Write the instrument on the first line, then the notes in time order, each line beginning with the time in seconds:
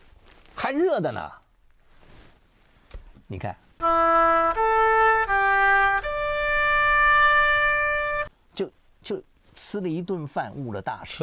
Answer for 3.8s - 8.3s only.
oboe
3.80 E4
4.55 A4
5.27 G4
6.03 D5